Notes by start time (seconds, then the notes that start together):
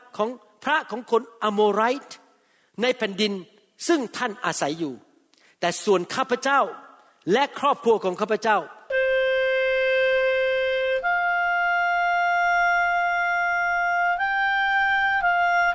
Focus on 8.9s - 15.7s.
8.90 C5
11.01 F5
14.17 G5
15.22 F5